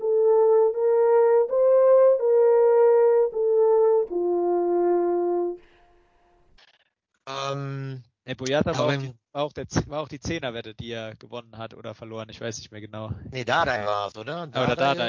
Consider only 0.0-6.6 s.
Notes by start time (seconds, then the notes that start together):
0.00 A4
0.74 A#4
1.49 C5
2.19 A#4
3.32 A4
4.10 F4